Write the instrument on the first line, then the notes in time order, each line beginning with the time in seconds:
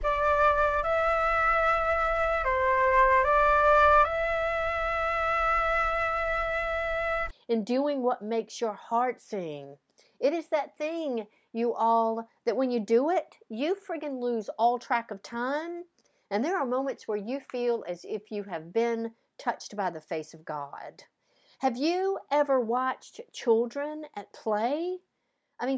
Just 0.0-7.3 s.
flute
0.02 D5
0.83 E5
2.44 C5
3.24 D5
4.04 E5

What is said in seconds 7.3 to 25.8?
in doing what makes your heart sing. It is that thing, you all, that when you do it, you friggin' lose all track of time. And there are moments where you feel as if you have been touched by the face of God. Have you ever watched children at play? I mean,